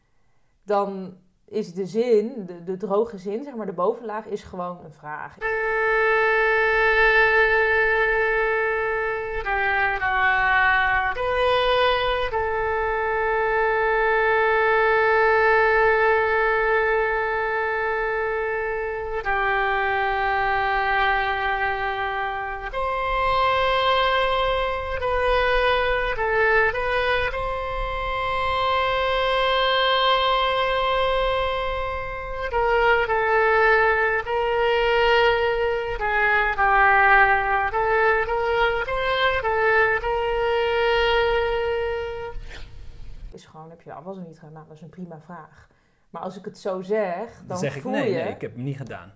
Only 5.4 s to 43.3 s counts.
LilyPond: \new Staff \with { instrumentName = "oboe" } { \time 4/4 \tempo 4 = 52 a'2.~ a'8 g'8 | fis'4 b'4 a'2~ | a'1 | g'2. c''4~ |
c''4 b'4 a'8 b'8 c''4~ | c''2.~ c''8 ais'8 | a'4 ais'4. gis'8 g'4 | a'8 ais'8 c''8 a'8 ais'2 | }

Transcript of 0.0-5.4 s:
Dan is de zin, de, de droge zin, zeg maar, de bovenlaag is gewoon een vraag.